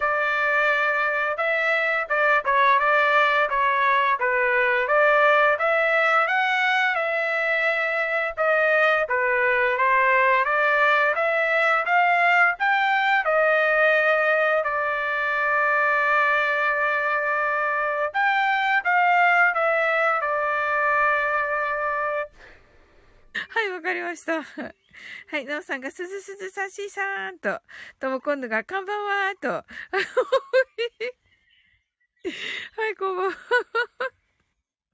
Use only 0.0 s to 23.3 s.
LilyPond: \new Staff \with { instrumentName = "trumpet" } { \time 4/4 \tempo 4 = 86 d''2 e''4 d''8 cis''8 | d''4 cis''4 b'4 d''4 | e''4 fis''4 e''2 | dis''4 b'4 c''4 d''4 |
e''4 f''4 g''4 dis''4~ | dis''4 d''2.~ | d''2 g''4 f''4 | e''4 d''2. | }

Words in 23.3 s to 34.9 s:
い、わかりました。はい、なおさんが、すずすずさんしーさんと、とも今度が、こんばんはと。はい、こんばんは。